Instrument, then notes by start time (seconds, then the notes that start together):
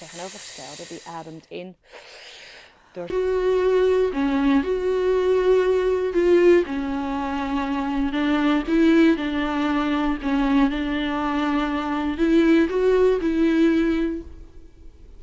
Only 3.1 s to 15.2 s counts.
viola
3.10 F#4
4.13 C#4
4.63 F#4
6.13 F4
6.66 C#4
8.12 D4
8.67 E4
9.17 D4
10.22 C#4
10.70 D4
12.17 E4
12.69 F#4
13.20 E4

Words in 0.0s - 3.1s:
tegenovergestelde, die ademt in door